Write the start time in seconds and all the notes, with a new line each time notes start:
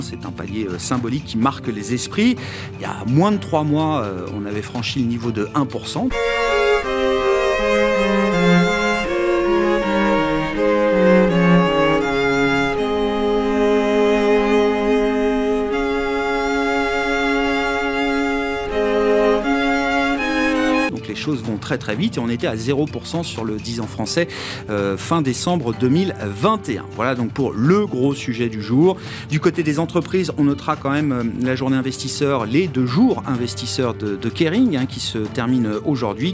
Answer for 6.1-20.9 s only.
6.10 A#3 A#4 C#5 F5
6.47 G#4
6.83 C4 G4 C5 D#5
7.21 A#3
7.57 G#3 G#4
7.95 G3
8.31 F3 F5
8.67 G#3
9.07 A#3 F4 C#5
9.43 G#3 A#4
9.63 G#4
9.80 G3 D#4 A#4
10.17 D#3
10.55 G#3 G#4 C5
10.91 F#3
11.28 F3 C#4 C#5
11.65 D#3
12.00 C#3 F5
12.76 G#3 C4 D#5
15.69 C#4 F5
18.69 G#3 C4 D#5
19.42 C#4 F5
20.17 C4 D#4 G#5
20.55 F#5
20.73 G#5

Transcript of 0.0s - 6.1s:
C'est un palier euh, symbolique qui marque les esprits. Il y a moins de 3 mois, euh, on avait franchi le niveau de 1%,